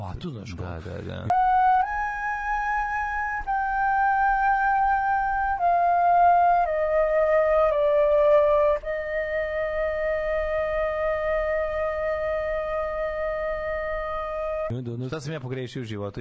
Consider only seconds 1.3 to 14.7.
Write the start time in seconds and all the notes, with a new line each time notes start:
1.30 F#5
1.82 G#5
3.46 G5
5.58 F5
6.65 D#5
7.70 D5
8.82 D#5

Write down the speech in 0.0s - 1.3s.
platu, znaš, kao. Da, da, da.